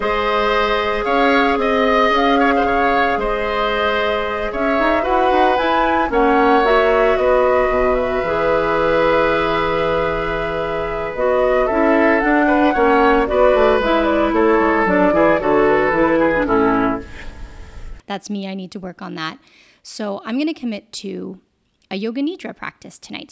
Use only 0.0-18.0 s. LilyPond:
<<
  \new Staff \with { instrumentName = "flute" } { \time 4/4 \tempo 4 = 113 dis''2 f''4 dis''4 | f''2 dis''2~ | dis''8 e''4 fis''4 gis''4 fis''8~ | fis''8 e''4 dis''4. e''4~ |
e''1~ | e''4 dis''4 e''4 fis''4~ | fis''4 d''4 e''8 d''8 cis''4 | d''4 cis''8 b'4. a'4 | }
  \new Staff \with { instrumentName = "oboe" } { \time 4/4 c''2 cis''4 dis''4~ | dis''8 cis''16 c''16 cis''4 c''2~ | c''8 cis''4 b'2 cis''8~ | cis''4. b'2~ b'8~ |
b'1~ | b'2 a'4. b'8 | cis''4 b'2 a'4~ | a'8 gis'8 a'4. gis'8 e'4 | }
  \new Staff \with { instrumentName = "clarinet" } { \time 4/4 gis'1~ | gis'1~ | gis'4. fis'4 e'4 cis'8~ | cis'8 fis'2. gis'8~ |
gis'1~ | gis'4 fis'4 e'4 d'4 | cis'4 fis'4 e'2 | d'8 e'8 fis'4 e'8. d'16 cis'4 | }
  \new Staff \with { instrumentName = "bassoon" } { \time 4/4 gis2 cis'4 c'4 | cis'4 cis4 gis2~ | gis8 cis'8 dis'8 e'8 dis'8 e'4 ais8~ | ais4. b4 b,4 e8~ |
e1~ | e4 b4 cis'4 d'4 | ais4 b8 a8 gis4 a8 gis8 | fis8 e8 d4 e4 a,4 | }
>>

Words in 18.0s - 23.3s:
That's me. I need to work on that. So I'm going to commit to a yoga nidra practice tonight.